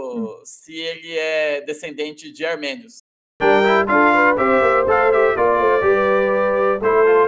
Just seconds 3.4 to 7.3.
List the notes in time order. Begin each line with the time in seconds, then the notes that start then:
3.40 G3 D4 A#4 G5
3.64 E4
3.87 D4 F4 A4 F5
4.14 B4
4.37 C4 G4 C5 E5
4.61 A#3
4.86 A3 A4 F5
5.12 G4 E5
5.36 A#3 F4 D5
5.59 A3 C5
5.81 G3 G4 B4
6.80 A3 E4 A4 C5
7.06 F4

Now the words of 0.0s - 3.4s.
se ele é descendente de armênios.